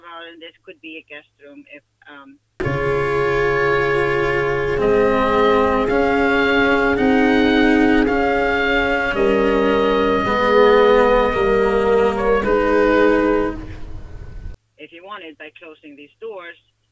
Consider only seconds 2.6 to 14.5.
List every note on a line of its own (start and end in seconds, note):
2.60 4.79 C#3
2.60 4.77 F4
2.60 9.15 G#4
2.60 4.80 C#5
4.77 5.87 G#3
4.77 5.87 C4
4.77 5.87 D#5
5.87 6.96 C#4
5.87 6.97 C#4
5.87 6.96 F5
6.96 8.07 C4
6.96 8.06 D#4
6.96 8.05 F#5
8.06 9.13 C#4
8.06 10.25 C#4
8.06 9.14 F5
9.13 10.22 G3
9.13 10.24 A#4
9.13 12.14 D#5
10.24 11.33 G#3
10.24 11.33 B3
10.24 11.32 G#4
11.32 12.42 G3
11.32 12.42 A#3
11.32 12.41 A#4
12.16 12.43 C#5
12.42 13.51 G#3
12.42 13.54 D#4
12.42 13.54 G#4
12.42 13.52 B4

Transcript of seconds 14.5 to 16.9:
if you wanted by closing these doors.